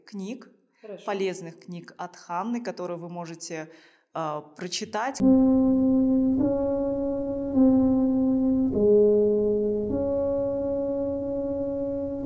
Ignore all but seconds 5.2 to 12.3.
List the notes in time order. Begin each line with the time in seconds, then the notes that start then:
5.20 C4
6.39 C#4
7.54 C4
8.73 G#3
9.89 C#4